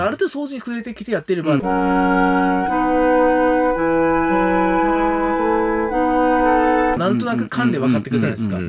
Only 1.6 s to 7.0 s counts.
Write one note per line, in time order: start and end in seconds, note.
1.60 2.66 F#3
1.60 2.66 C#4
1.60 2.70 A#4
1.60 3.75 F#5
2.66 3.74 B3
2.66 3.73 D#4
2.66 6.43 B4
3.74 4.28 E3
3.74 5.88 E4
3.74 5.89 G#5
4.28 4.81 F#3
4.81 5.35 G#3
5.37 5.90 A3
5.89 6.97 B3
5.89 6.96 D#4
5.89 6.96 F#5
6.43 6.97 A4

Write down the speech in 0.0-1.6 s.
ある程度掃除に触れてきてやってれば、うん。